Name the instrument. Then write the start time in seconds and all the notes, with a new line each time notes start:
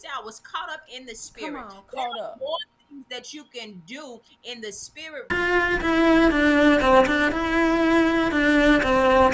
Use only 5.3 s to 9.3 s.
cello
5.30 F4
5.80 E4
6.30 D4
6.80 C4
7.06 D4
7.31 E4
8.31 D4
8.82 C4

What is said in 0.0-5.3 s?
said, I was caught up in the spirit. on, There caught are up. more things that you can do in the spirit